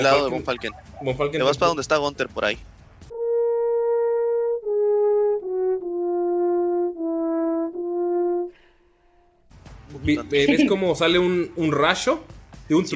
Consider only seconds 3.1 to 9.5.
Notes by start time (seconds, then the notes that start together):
3.10 A#4
4.62 G#4
5.41 F#4
5.80 F4
6.95 E4
7.73 F4